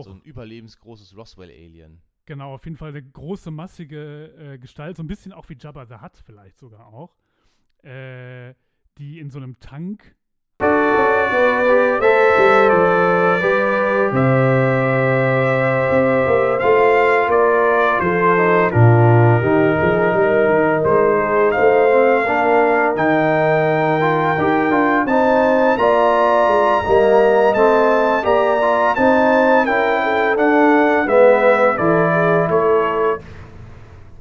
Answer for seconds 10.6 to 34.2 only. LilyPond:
<<
  \new Staff \with { instrumentName = "trumpet" } { \time 4/4 \tempo 4 = 85 d''2 e''4 d''4~ | d''4 e''2.~ | e''8 f''4 d''4 c''4 ais'8~ | ais'2~ ais'8 c''4 f''8~ |
f''4. g''2~ g''8~ | g''8 a''4 ais''2~ ais''8 | a''4 ais''4 a''4 g''4 | fis''4 e''4 d''4 cis''4 | }
  \new Staff \with { instrumentName = "horn" } { \time 4/4 a'4 b'4 c''2 | b'4 c''2.~ | c''4. ais'4 a'4 f'8~ | f'8 g'8 gis'8 ais'4. gis'8 c''8~ |
c''8 ais'2.~ ais'8~ | ais'8 c''4 d''4. dis''4~ | dis''4 d''4 c''4 ais'8 a'8~ | a'4 b'4 a'8 gis'8 a'4 | }
  \new Staff \with { instrumentName = "trombone" } { \time 4/4 fis'4. g'8 a'2 | g'1~ | g'8 f'2~ f'8 dis'8 d'8~ | d'8 dis'2.~ dis'8 |
c'8 d'4 dis'4. f'8 g'8 | f'8 dis'4 f'4. ais4 | c'4 g'8 f'8 dis'4 e'4 | d'4 b4 e'2 | }
  \new Staff \with { instrumentName = "tuba" } { \time 4/4 d'8 cis'8 b4 a8 g8 f4 | g4 c2~ c8 c'8 | ais8 a4 ais4 f4 ais,8~ | ais,8 dis8 f8 g8 dis8 gis4 a8~ |
a8 ais4 dis2 dis'8 | d'8 c'4 ais4 gis8 g4 | a4 ais4 c'4 cis'4 | d'4 gis4 e4 a4 | }
>>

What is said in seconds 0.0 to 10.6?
So ein überlebensgroßes Roswell-Alien. Genau, auf jeden Fall eine große, massige äh, Gestalt, so ein bisschen auch wie Jabba the Hutt vielleicht sogar auch, äh, die in so einem Tank,